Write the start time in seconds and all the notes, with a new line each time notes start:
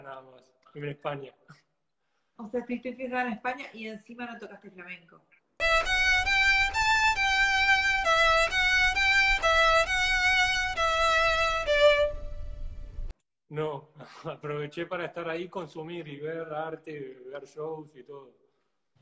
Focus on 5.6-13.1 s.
5.60 E5
5.85 F#5
6.25 G5
6.74 A5
7.15 G5
8.04 E5
8.50 F#5
8.94 G5
9.42 E5
9.85 F#5
10.76 E5
11.66 D5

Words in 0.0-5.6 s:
nada más en España. O sea, estuviste en España y encima no tocaste flamenco.